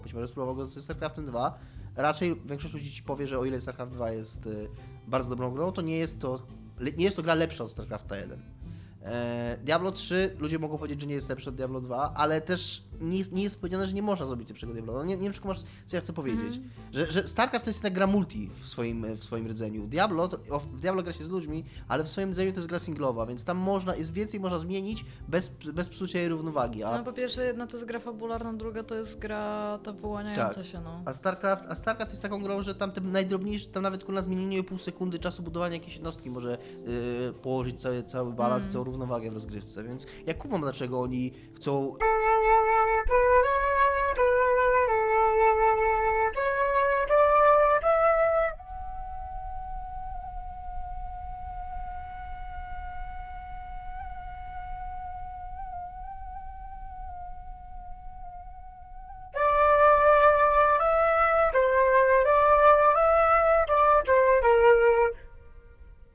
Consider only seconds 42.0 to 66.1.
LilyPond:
\new Staff \with { instrumentName = "flute" } { \time 4/4 \tempo 4 = 83 a'4. b'8 cis''4 b'4 | a'2 cis''4 d''4 | e''4 fis''2.~ | fis''1~ |
fis''1~ | fis''1 | d''2 e''4 c''4 | d''4 e''4 d''8 c''8 ais'4 | }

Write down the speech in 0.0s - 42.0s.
Być może spróbował go ze StarCraftem 2. Raczej większość ludzi ci powie, że o ile StarCraft 2 jest y, bardzo dobrą grą, to nie jest to, nie jest to gra lepsza od StarCrafta 1. E, Diablo 3 ludzie mogą powiedzieć, że nie jest lepsze od Diablo 2, ale też nie jest, nie jest powiedziane, że nie można zrobić lepszego Diablo 2. No nie, nie wiem, czy kumasz, co ja chcę powiedzieć. Że, że StarCraft to jest jednak gra multi w swoim, w swoim rdzeniu. Diablo, to, w Diablo gra się z ludźmi, ale w swoim rdzeniu to jest gra singlowa, więc tam można, jest więcej można zmienić bez, bez psucia jej równowagi. A, No po pierwsze jedna to jest gra fabularna, druga to jest gra ta wyłaniająca Tak. się, no. A StarCraft, a StarCraft jest taką grą, że tam te najdrobniejsze, tam nawet kurna zmienienie o pół sekundy czasu budowania jakiejś jednostki może yy, położyć cały, cały balans, całą równowagę w rozgrywce, więc ja kumam dlaczego oni chcą